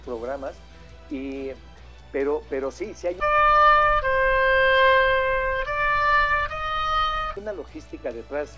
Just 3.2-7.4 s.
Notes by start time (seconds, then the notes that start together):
3.20 D5
4.02 C5
5.65 D5
6.49 D#5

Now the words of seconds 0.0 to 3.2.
programas. Y, pero, pero sí, sí hay